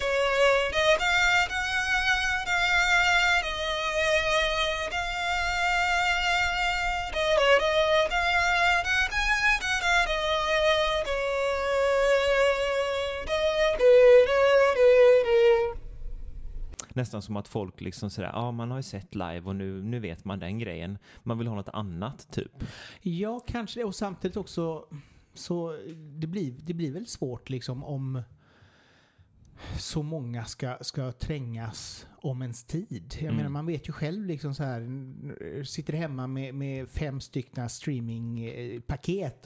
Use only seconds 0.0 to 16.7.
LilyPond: \new Staff \with { instrumentName = "violin" } { \time 4/4 \tempo 4 = 122 cis''4. dis''8 f''4 fis''4~ | fis''4 f''2 dis''4~ | dis''2 f''2~ | f''2~ f''8 dis''8 cis''8 dis''8~ |
dis''8 f''4. fis''8 gis''4 fis''8 | f''8 dis''2 cis''4.~ | cis''2. dis''4 | b'4 cis''4 b'4 ais'4 | }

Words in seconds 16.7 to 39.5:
nästan som att folk liksom sådär, ja man har ju sett live och nu, nu vet man den grejen. Man vill ha något annat typ. Ja, kanske det. Och samtidigt också så det blir, det blir väl svårt liksom om så många ska, ska trängas om ens tid. Jag Mm. menar, man vet ju själv liksom så här, sitter hemma med, med fem stycken streamingpaket